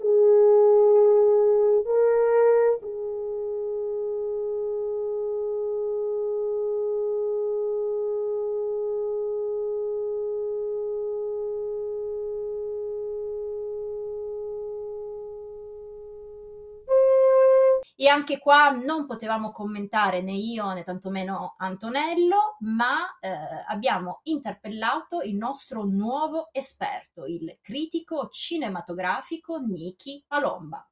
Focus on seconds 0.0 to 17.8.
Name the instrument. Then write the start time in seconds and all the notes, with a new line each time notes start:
horn
0.00 G#4
1.85 A#4
2.82 G#4
16.87 C5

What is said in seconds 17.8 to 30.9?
E anche qua non potevamo commentare né io né tantomeno Antonello, ma eh, abbiamo interpellato il nostro nuovo esperto, il critico cinematografico Niki Palomba.